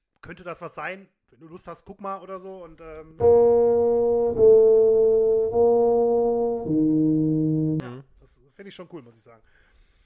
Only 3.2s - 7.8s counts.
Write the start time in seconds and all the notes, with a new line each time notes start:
3.20 A#3
4.36 A3
5.51 A#3
6.65 D#3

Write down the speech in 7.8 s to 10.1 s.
ja, das finde ich schon cool, muss ich sagen.